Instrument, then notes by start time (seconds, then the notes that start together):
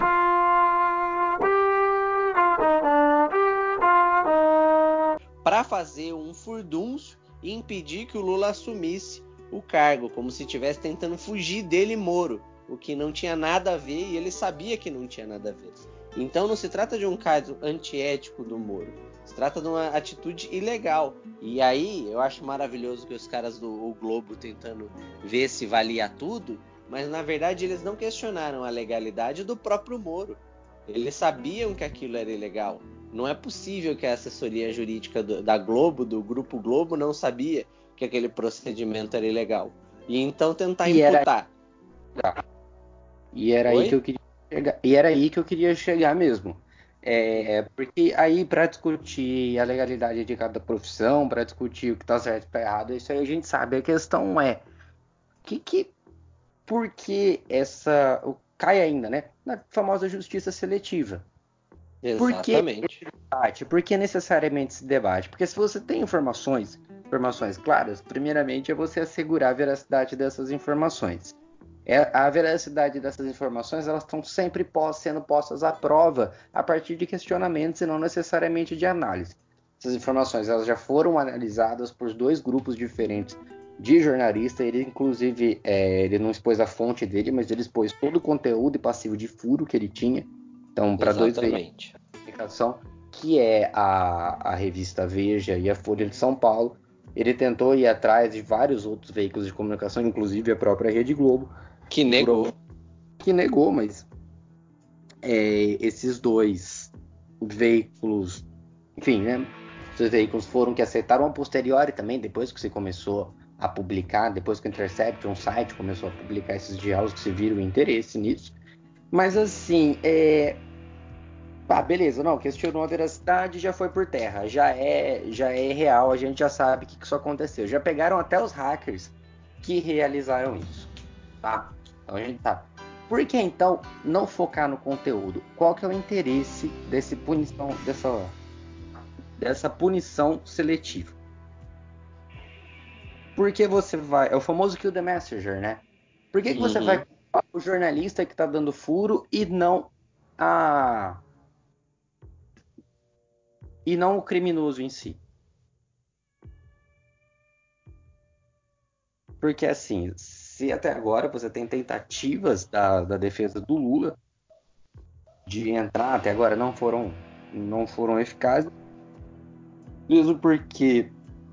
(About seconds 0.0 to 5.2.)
trombone
0.00 F4
1.42 G4
2.35 F4
2.59 D#4
2.83 D4
3.31 G4
3.81 F4
4.25 D#4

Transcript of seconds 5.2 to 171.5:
para fazer um furdúncio e impedir que o Lula assumisse o cargo, como se estivesse tentando fugir dele Moro, o que não tinha nada a ver e ele sabia que não tinha nada a ver. Então não se trata de um caso antiético do Moro. Se trata de uma atitude ilegal. E aí eu acho maravilhoso que os caras do Globo tentando ver se valia tudo, mas na verdade eles não questionaram a legalidade do próprio Moro. Eles sabiam que aquilo era ilegal. Não é possível que a assessoria jurídica do, da Globo, do Grupo Globo, não sabia que aquele procedimento era ilegal. E então tentar E era- imputar. E era Oi? aí que eu queria chegar. E era aí que eu queria chegar mesmo. É, porque aí para discutir a legalidade de cada profissão, para discutir o que tá certo e tá errado, isso aí a gente sabe. A questão é que que por que essa o- cai ainda, né? Na famosa justiça seletiva. Por que- Exatamente. debate? Por que necessariamente esse debate? Porque se você tem informações, informações claras, primeiramente é você assegurar a veracidade dessas informações. É, a veracidade dessas informações elas estão sempre pós- sendo postas à prova a partir de questionamentos e não necessariamente de análise. Essas informações elas já foram analisadas por dois grupos diferentes de jornalista. Ele inclusive é, ele não expôs a fonte dele, mas ele expôs todo o conteúdo e passivo de furo que ele tinha. Então para dois veículos Exatamente. comunicação, que é a, a revista Veja e a Folha de São Paulo. Ele tentou ir atrás de vários outros veículos de comunicação, inclusive a própria Rede Globo, Que negou. que negou, mas é, esses dois veículos, enfim, né? Esses veículos foram que aceitaram a posteriori também, depois que você começou a publicar, depois que o Intercept, um site, começou a publicar esses diálogos, que se viram interesse nisso. Mas assim, é, ah, beleza, não, questionou a veracidade, já foi por terra, já é, já é real, a gente já sabe que isso aconteceu. Já pegaram até os hackers que realizaram isso, tá? Então a gente tá. Por que então não focar no conteúdo? Qual que é o interesse desse punição, dessa, dessa punição seletiva? Porque você vai, é o famoso kill the messenger, né? Por que, que você Uhum. vai culpar o jornalista que tá dando furo e não a e não o criminoso em si. Porque assim, se até agora você tem tentativas da, da defesa do Lula de entrar, até agora não foram não foram eficazes, mesmo porque